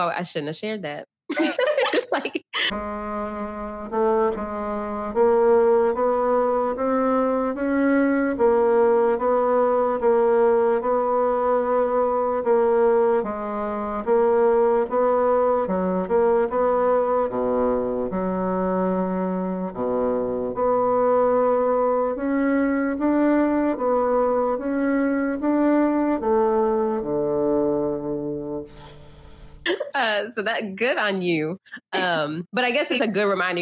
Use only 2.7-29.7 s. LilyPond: \new Staff \with { instrumentName = "bassoon" } { \time 4/4 \tempo 4 = 74 gis4. a8 gis4 ais4 | b4 c'4 cis'4 ais4 | b4 ais4 b2 | ais4 gis4 ais4 b4 |
fis8 ais8 b4 b,4 fis4~ | fis4 b,4 b2 | cis'4 d'4 b4 cis'4 | d'4 a4 d2 | }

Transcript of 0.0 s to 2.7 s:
I, I shouldn't have shared that. just like,